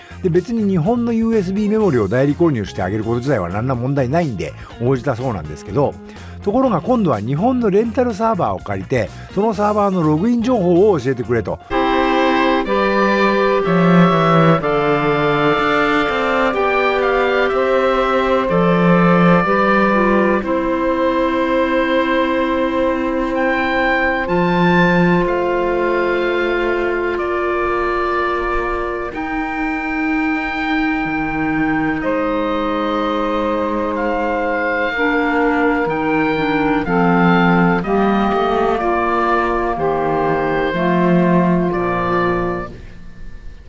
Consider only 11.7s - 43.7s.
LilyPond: <<
  \new Staff \with { instrumentName = "oboe" } { \time 4/4 \tempo 4 = 62 c''4 d''4 e''4 f''4~ | f''4 g''8 f''8 e''4 d''4~ | d''4 c''2. | g''4 a''4 f''2 |
d''2 g''2~ | g''4 dis''2 f''4~ | f''4 g''4 f''4 dis''4 | d''4 c''2 d''4 | }
  \new Staff \with { instrumentName = "saxophone" } { \time 4/4 g'4 b'4 cis''4 d''4~ | d''2 c''2 | b'4 c''2.~ | c''1 |
ais'1~ | ais'4 c''2. | ais'2 a'4 g'4 | f'4 g'4 f'2 | }
  \new Staff \with { instrumentName = "clarinet" } { \time 4/4 e'4 g'2 a'4~ | a'4 g'2 a'4 | g'8 f'8 e'2.~ | e'4 f'2.~ |
f'2 dis'2~ | dis'1 | d'4 dis'8 d'8 c'4 ais4~ | ais2 a4 f4 | }
  \new Staff \with { instrumentName = "cello" } { \time 4/4 c'4 g4 f8 e8 d4 | d'8 c'8 b4 c'4 f4 | g4 c'2.~ | c'4 f4 a2 |
ais2 dis'2 | dis4 gis2. | ais4 dis4 f4 g8 a8 | ais4 dis4 f4 ais,4 | }
>>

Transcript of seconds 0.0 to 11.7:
で、別に日本の USB メモリを代理購入してあげること自体は何ら問題ないんで、応じたそうなんですけど、ところが今度は日本のレンタルサーバーを借りて、そのサーバーのログイン情報を教えてくれと。